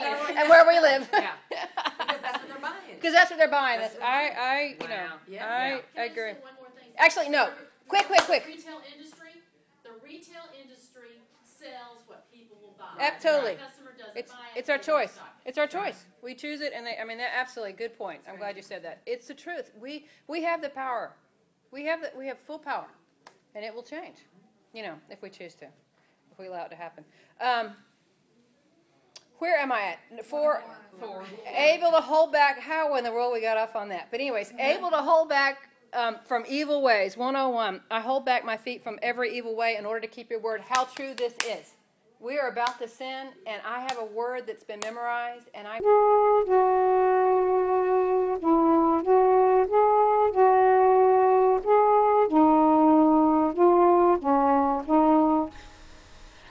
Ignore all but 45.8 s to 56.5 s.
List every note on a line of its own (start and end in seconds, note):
45.80 46.44 G#4
46.44 48.37 F#4
48.39 49.02 E4
49.02 49.66 F#4
49.67 50.30 G#4
50.30 51.59 F#4
51.63 52.27 G#4
52.27 53.53 D#4
53.53 54.17 F4
54.18 54.82 C#4
54.85 55.49 D#4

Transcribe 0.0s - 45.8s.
live. and where we live, Yeah. Because that's what they're buying. because that's what they're buying. That's That's, what I, I, you know, Yeah. I, Yeah. Can I agree. say one more thing? Actually, no. Quick, quick, quick. The retail industry, the retail industry sells what people will buy. Absolutely. The customer doesn't It's buy it. it's our choice. stock it. It's our choice. We choose it, and they, I mean, that absolutely good point. I'm glad you said that. It's the truth. We we have the power. We have the, we have full power, and it will change. You know, if we choose to, if we allow it to happen. Um, where am I at? For Four. able to hold back. How in the world we got off on that? But anyways, able to hold back um, from evil ways. 101. I hold back my feet from every evil way in order to keep your word. How true this is. We are about to sin, and I have a word that's been memorized, and I